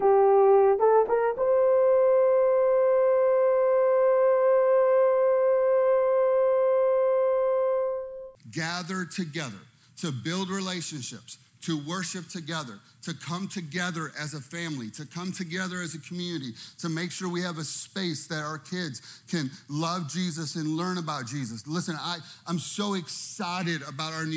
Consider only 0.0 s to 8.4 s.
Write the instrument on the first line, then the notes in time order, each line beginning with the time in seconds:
horn
0.00 G4
0.79 A4
1.08 A#4
1.37 C5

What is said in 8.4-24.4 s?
gather together to build relationships, to worship together, to come together as a family, to come together as a community, to make sure we have a space that our kids can love Jesus and learn about Jesus. Listen, I, I'm so excited about our new